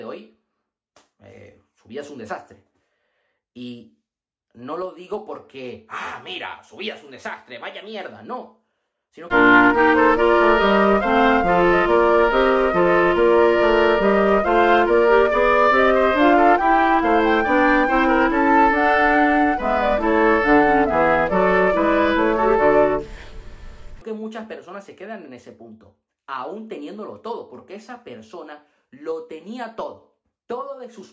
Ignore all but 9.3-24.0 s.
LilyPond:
<<
  \new Staff \with { instrumentName = "flute" } { \time 4/4 \tempo 4 = 140 ais'4. c''8 d''4 dis''4 | f''4. dis''8 d''4 dis''4~ | dis''4 d''2 dis''4 | f''4 d''2 dis''4 |
f''4 g''4 f''8 g''4.~ | g''4 a''4 fis''2 | e''8 d''8 cis''4 fis''4 e''4 | d''2 cis''4 d''4 | }
  \new Staff \with { instrumentName = "oboe" } { \time 4/4 f'4 g'8 a'8 ais'2 | c''4 a'4 ais'2 | a'4 ais'2. | c''4 ais'4 d''4. c''8~ |
c''8 a'8 g'4 c''4 d''4 | c''8 ais'8 a'2. | b'4 a'2 gis'4 | a'4 b'4. a'4. | }
  \new Staff \with { instrumentName = "clarinet" } { \time 4/4 d'4 dis'4 f'4 g'4 | c'4 f'2 g'4 | f'2. g'4 | f'4. g'8 gis'4 g'4 |
f'4 e'2 d'4 | e'2 d'2 | b4 e'4 d'8 cis'8 b4 | fis'4 e'4. fis'16 g'16 fis'4 | }
  \new Staff \with { instrumentName = "bassoon" } { \time 4/4 ais,4 ais4. a8 g4 | a4 f4 ais4 c'4 | f4 ais4 a4 g4 | a4 ais4 b4 c'4 |
d'4 e'4 a4 b4 | c'4 cis'4 d'2 | gis4 a4 d4 e4 | fis4 gis4 a4 d4 | }
>>